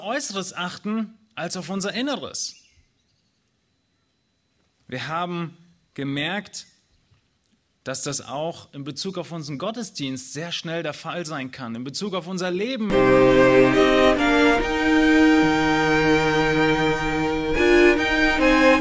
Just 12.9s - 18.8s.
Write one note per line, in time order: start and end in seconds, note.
12.90 13.77 C3
12.90 14.16 D#4
12.90 14.17 G4
12.90 13.73 C5
13.73 14.16 C4
13.73 14.15 D#5
14.16 14.58 A#3
14.16 14.56 D4
14.16 18.39 A#4
14.16 14.60 F5
14.56 17.52 D#4
14.56 15.42 D#4
14.62 17.54 G5
15.42 17.53 D#3
17.54 17.97 D4
17.54 17.96 F4
17.54 17.96 G#5
17.96 18.80 D#4
17.96 18.38 D#4
17.96 18.40 G5
18.38 18.80 C4
18.38 18.80 C5
18.38 18.80 G#5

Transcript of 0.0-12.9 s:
Äußeres achten als auf unser Inneres. Wir haben gemerkt, dass das auch in Bezug auf unseren Gottesdienst sehr schnell der Fall sein kann, in Bezug auf unser Leben